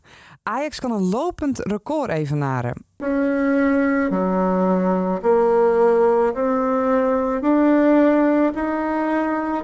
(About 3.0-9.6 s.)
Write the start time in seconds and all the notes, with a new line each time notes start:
3.00 C#4
4.10 F#3
5.22 A#3
6.33 C4
7.41 D4
8.54 D#4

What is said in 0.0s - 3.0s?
Ajax kan een lopend record evenaren.